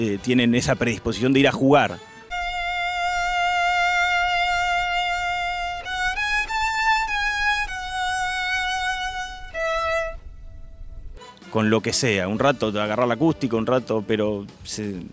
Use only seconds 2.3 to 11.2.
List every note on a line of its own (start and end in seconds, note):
2.30 5.82 F5
5.85 6.15 F#5
6.15 6.46 G#5
6.48 7.07 A5
7.07 7.67 G#5
7.67 9.51 F#5
9.54 10.15 E5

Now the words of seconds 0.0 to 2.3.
tienen esa predisposición de ir a jugar